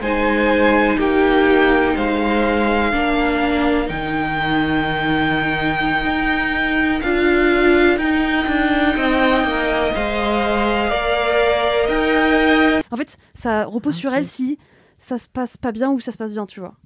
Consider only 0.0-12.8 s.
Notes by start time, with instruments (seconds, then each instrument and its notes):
0.00 cello G#3, viola D#4, violin C5 G#5
0.96 cello A#3, violin G4 G5
1.95 cello G#3, violin C5 F5
2.91 cello A#3, viola D4, violin A#4
3.85 cello D#3, viola D#4, violin G5
6.04 cello D#4
7.01 cello D4, viola F4, violin F5
7.97 cello D#4, viola D#4, violin G5
8.47 cello D4
8.96 cello C4, violin D#5
9.43 cello A#3
9.94 cello G#3, viola C5, violin F5
10.89 cello A#3, viola A#4, violin D5
11.85 cello D#4, violin D#5 G5